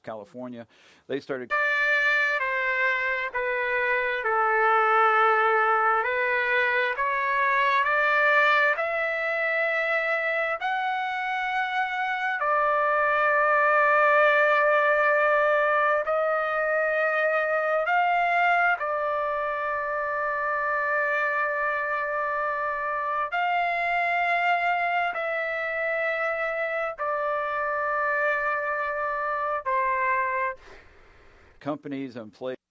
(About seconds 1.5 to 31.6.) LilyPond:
\new Staff \with { instrumentName = "trumpet" } { \time 4/4 \tempo 4 = 66 d''4 c''4 b'4 a'4~ | a'4 b'4 cis''4 d''4 | e''2 fis''2 | d''1 |
dis''2 f''4 d''4~ | d''1 | f''2 e''2 | d''2. c''4 | }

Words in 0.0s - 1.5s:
California. They started